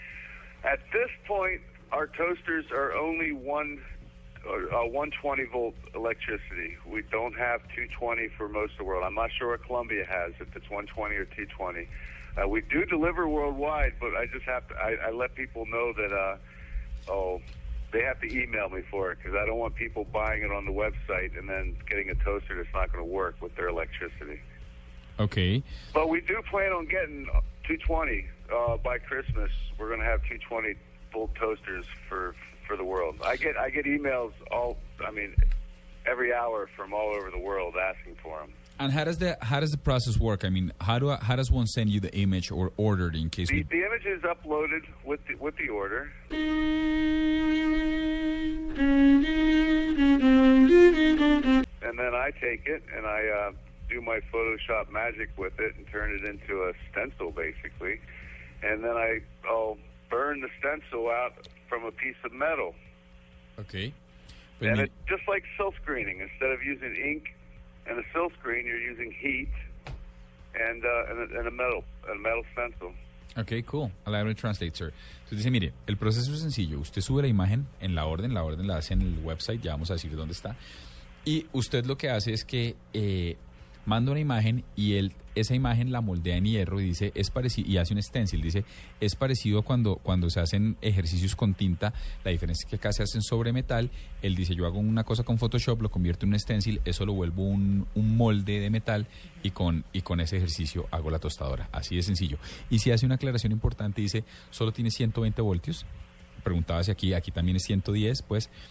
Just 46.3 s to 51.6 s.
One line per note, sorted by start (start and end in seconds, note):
46.31 48.75 D#4
48.77 49.23 C#4
49.23 49.96 D#4
49.96 50.20 C#4
50.20 50.69 C4
50.69 50.93 F4
50.93 51.17 D#4
51.18 51.42 D4
51.44 51.64 C4